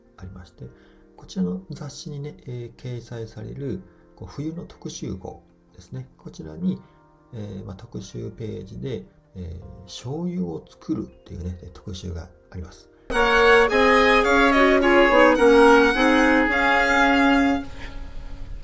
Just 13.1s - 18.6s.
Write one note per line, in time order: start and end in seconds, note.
13.10 13.68 A#3
13.10 13.66 A#4
13.10 13.70 C#5
13.10 13.67 F#5
13.67 14.24 C4
13.67 14.51 G#4
13.67 14.23 D#5
13.67 14.24 G#5
14.23 15.09 C#4
14.23 14.79 C#5
14.23 14.51 F5
14.51 14.80 F#4
14.51 14.80 D#5
14.80 15.08 F4
14.80 15.37 G#4
14.80 15.34 C#5
15.09 15.37 B3
15.09 15.36 D#4
15.34 15.94 A#3
15.34 15.92 C#4
15.34 15.93 A#4
15.34 16.47 F#5
15.93 16.47 C4
15.93 16.49 D#4
15.93 17.63 G#4
16.47 17.59 C#4
16.47 17.61 C#4
16.47 17.63 F5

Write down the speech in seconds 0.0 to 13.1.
ありまして、こちらの雑誌にね、えー、掲載される冬の特集号ですね。こちらに、えーまあ、特集ページで、えー、醤油を作るっていうね、特集があります。